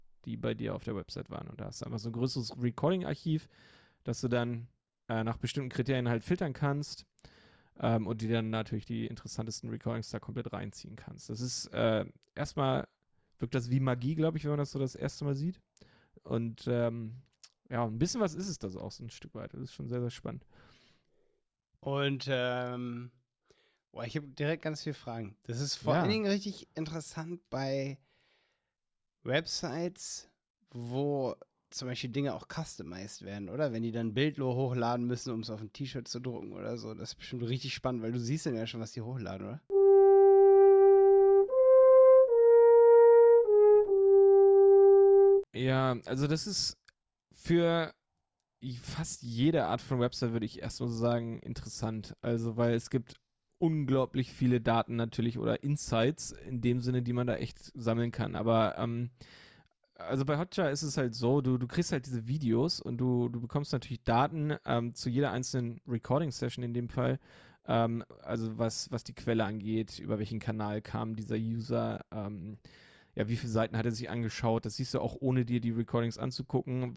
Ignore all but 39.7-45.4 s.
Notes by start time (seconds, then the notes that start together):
39.70 G4
41.48 C5
42.27 A#4
43.44 G#4
43.86 G4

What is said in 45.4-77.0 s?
Ja, also das ist für fast jede Art von Website, würde ich erstmal so sagen, interessant. Also, weil es gibt unglaublich viele Daten natürlich oder Insights in dem Sinne, die man da echt sammeln kann. Aber ähm, also bei Hotjar ist es halt so, du, du kriegst halt diese Videos und du, du bekommst natürlich Daten ähm, zu jeder einzelnen Recording-Session in dem Fall. Ähm, also was, was die Quelle angeht, über welchen Kanal kam dieser User, ähm, ja, wie viele Seiten hat er sich angeschaut? Das siehst du auch ohne dir die Recordings anzugucken.